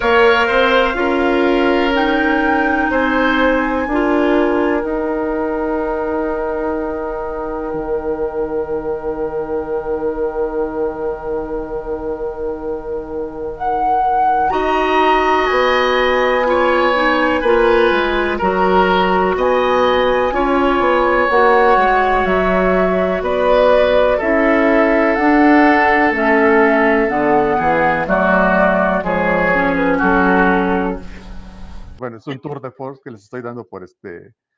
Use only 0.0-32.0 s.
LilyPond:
<<
  \new Staff \with { instrumentName = "flute" } { \time 4/4 \tempo 4 = 62 f''2 g''4 gis''4~ | gis''4 g''2.~ | g''1~ | g''2 fis''4 ais''4 |
gis''2. ais''4 | gis''2 fis''4 e''4 | d''4 e''4 fis''4 e''4 | fis''4 d''4 cis''8. b'16 a'4 | }
  \new Staff \with { instrumentName = "oboe" } { \time 4/4 cis''8 c''8 ais'2 c''4 | ais'1~ | ais'1~ | ais'2. dis''4~ |
dis''4 cis''4 b'4 ais'4 | dis''4 cis''2. | b'4 a'2.~ | a'8 gis'8 fis'4 gis'4 fis'4 | }
  \new Staff \with { instrumentName = "clarinet" } { \time 4/4 ais'4 f'4 dis'2 | f'4 dis'2.~ | dis'1~ | dis'2. fis'4~ |
fis'4 f'8 dis'8 f'4 fis'4~ | fis'4 f'4 fis'2~ | fis'4 e'4 d'4 cis'4 | b4 a4 gis8 cis'4. | }
  \new Staff \with { instrumentName = "bassoon" } { \time 4/4 ais8 c'8 cis'2 c'4 | d'4 dis'2. | dis1~ | dis2. dis'4 |
b2 ais8 gis8 fis4 | b4 cis'8 b8 ais8 gis8 fis4 | b4 cis'4 d'4 a4 | d8 e8 fis4 f4 fis4 | }
>>